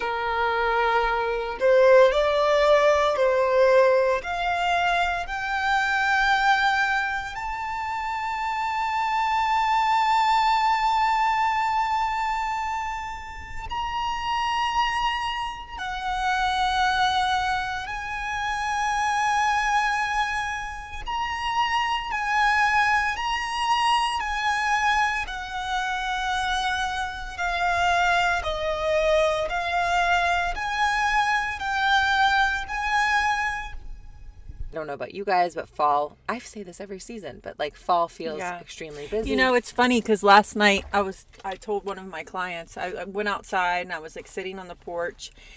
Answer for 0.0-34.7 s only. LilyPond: \new Staff \with { instrumentName = "violin" } { \time 4/4 \tempo 4 = 57 ais'4. c''8 d''4 c''4 | f''4 g''2 a''4~ | a''1~ | a''4 ais''2 fis''4~ |
fis''4 gis''2. | ais''4 gis''4 ais''4 gis''4 | fis''2 f''4 dis''4 | f''4 gis''4 g''4 gis''4 | }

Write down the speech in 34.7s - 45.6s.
don't know about you guys, but fall, I say this every season, but like fall feels Yeah. extremely busy. You know, it's funny because last night I was, I told one of my clients, I, I went outside and I was like sitting on the porch